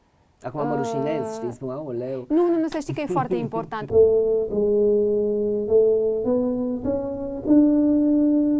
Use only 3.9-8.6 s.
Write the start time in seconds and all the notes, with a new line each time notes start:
3.90 A3
4.50 G#3
5.67 A3
6.24 B3
6.84 C#4
7.46 D4